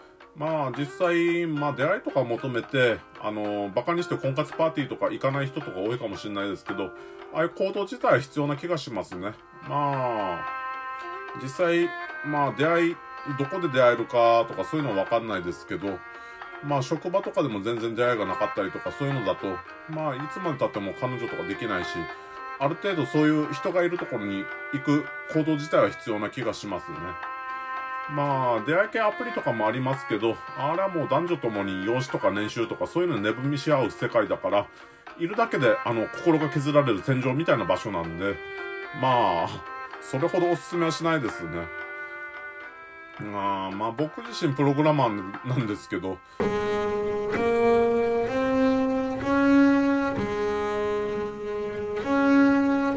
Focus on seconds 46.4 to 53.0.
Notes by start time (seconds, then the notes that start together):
46.40 G#3
47.35 A#3
48.27 C4
49.22 C#4
50.16 G#3
52.03 C#4